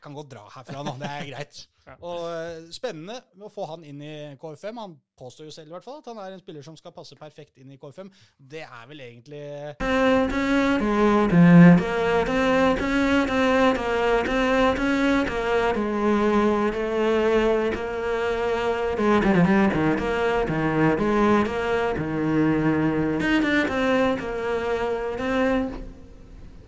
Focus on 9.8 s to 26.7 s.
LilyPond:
\new Staff \with { instrumentName = "cello" } { \time 4/4 \tempo 4 = 121 c'4 cis'4 gis4 f4 | ais4 c'4 cis'4 c'4 | ais4 c'4 cis'4 ais4 | gis2 a2 |
ais2~ ais8 gis8 g16 f16 g8 | dis8 ais4 dis4 gis4 ais8~ | ais8 dis2~ dis8 dis'8 d'8 | c'4 ais2 c'4 | }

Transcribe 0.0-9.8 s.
kan godt dra herfra nå, det er greit. Og eh, Spennende å få han inn i KFM. Han påstår jo selv i hvert fall at han er en spiller som skal passe perfekt inn i KFM. Det er vel egentlig